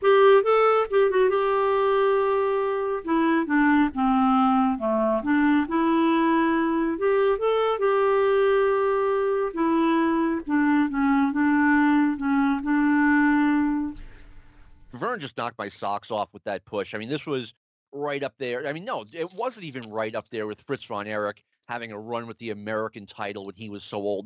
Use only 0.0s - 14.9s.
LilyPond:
\new Staff \with { instrumentName = "clarinet" } { \time 4/4 \tempo 4 = 138 g'4 a'4 g'8 fis'8 g'4~ | g'2. e'4 | d'4 c'2 a4 | d'4 e'2. |
g'4 a'4 g'2~ | g'2 e'2 | d'4 cis'4 d'2 | cis'4 d'2. | }